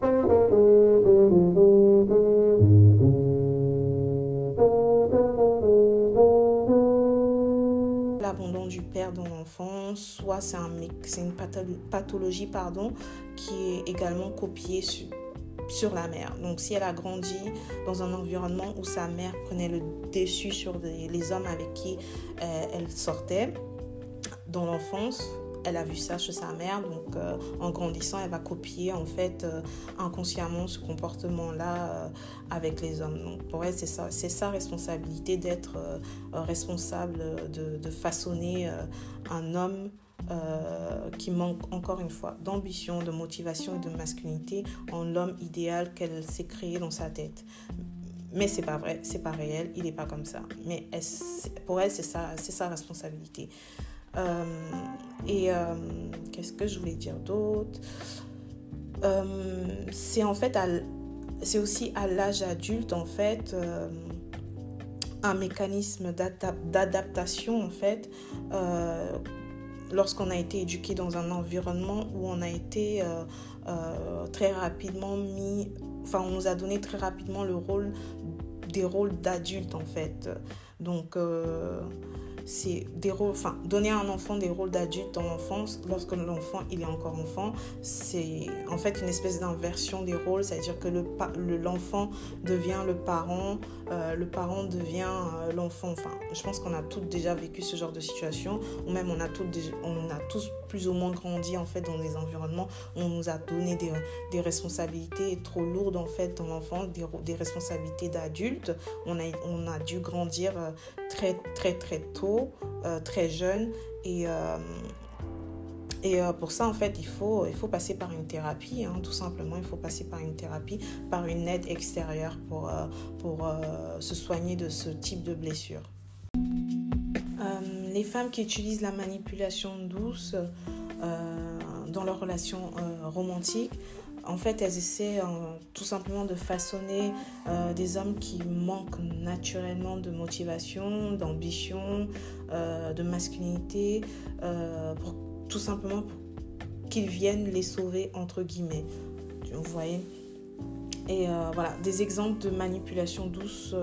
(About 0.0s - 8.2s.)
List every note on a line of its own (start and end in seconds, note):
0.01 0.28 C4
0.28 0.50 A#3
0.50 1.02 G#3
1.04 1.30 G3
1.30 1.54 F3
1.54 2.07 G3
2.09 2.58 G#3
2.58 2.97 G#2
3.00 4.57 C#3
4.57 5.09 A#3
5.11 5.37 B3
5.37 5.61 A#3
5.61 6.13 G#3
6.14 6.66 A#3
6.66 8.20 B3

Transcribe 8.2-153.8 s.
l'abandon du père dans l'enfance, soit c'est, un, c'est une pathologie pardon, qui est également copiée sur, sur la mère. Donc si elle a grandi dans un environnement où sa mère prenait le dessus sur les hommes avec qui euh, elle sortait dans l'enfance, elle a vu ça chez sa mère, donc euh, en grandissant, elle va copier en fait euh, inconsciemment ce comportement-là euh, avec les hommes. Donc pour elle, c'est sa responsabilité d'être responsable de, de façonner un homme qui manque encore une fois d'ambition, de motivation et de masculinité en l'homme idéal qu'elle s'est créé dans sa tête. Mais c'est pas vrai, c'est pas réel, il n'est pas comme ça. Mais pour elle, c'est c'est sa responsabilité. Euh, et euh, qu'est-ce que je voulais dire d'autre? Euh, C'est en fait, c'est aussi à l'âge adulte en fait un mécanisme d'adaptation en fait lorsqu'on a été éduqué dans un environnement où on a été très rapidement mis, enfin on nous a donné très rapidement le rôle des rôles d'adulte en fait. Donc c'est des rôles, enfin, donner à un enfant des rôles d'adulte dans l'enfance, lorsque l'enfant il est encore enfant, c'est en fait une espèce d'inversion des rôles, c'est-à-dire que l'enfant le, devient le parent, euh, le parent devient euh, l'enfant. Enfin, je pense qu'on a tous déjà vécu ce genre de situation, ou même on a, tous, on a tous plus ou moins grandi en fait dans des environnements où on nous a donné des, des responsabilités trop lourdes en fait dans l'enfance, des, des responsabilités d'adulte. On a, on a dû grandir euh, très très très tôt, très jeune et et pour ça, en fait, il faut, il faut passer par une thérapie, hein, tout simplement. Il faut passer par une thérapie, par une aide extérieure pour, pour se soigner de ce type de blessure. les femmes qui utilisent la manipulation douce dans leurs relations romantiques en fait, elles essaient euh, tout simplement de façonner euh, des hommes qui manquent naturellement de motivation, d'ambition, euh, de masculinité, pour, tout simplement pour qu'ils viennent les sauver, entre guillemets. Vous voyez? Et voilà, des exemples de manipulation douce